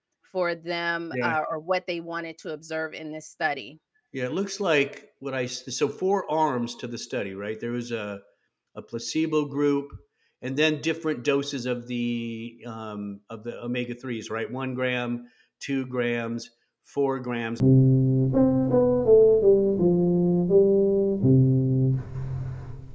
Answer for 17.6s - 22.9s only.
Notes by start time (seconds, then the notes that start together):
17.60 C3
18.33 C4
18.70 B3
19.05 A3
19.41 G3
19.78 F3
20.48 G3
21.22 C3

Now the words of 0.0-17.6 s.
for them Yeah. uh, or what they wanted to observe in this study Yeah, it looks like what I so four arms to the study, right? There was a a placebo group, and then different doses of the um, of the omega threes, right? One gram, two grams, four grams.